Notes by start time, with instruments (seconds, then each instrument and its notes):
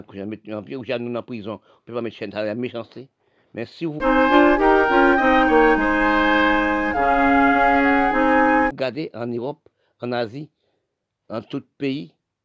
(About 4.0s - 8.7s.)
4.00 bassoon C4, clarinet D#4, oboe C5, flute G#5
4.29 bassoon D4, clarinet F4
4.56 bassoon D#4, clarinet G4, oboe A#4, flute G5
4.88 bassoon C#4, clarinet F4
5.16 bassoon C4, clarinet D#4, oboe D#5
5.47 bassoon A#3, oboe C#5
5.76 bassoon G#3, oboe C5, flute G#5
6.93 bassoon C#3, clarinet C#4, oboe G#4, flute F5
7.51 bassoon C#4
7.82 flute F#5
8.10 bassoon C4, clarinet D#4, flute G#5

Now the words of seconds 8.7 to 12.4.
regardez en Europe, en Asie, en tout pays,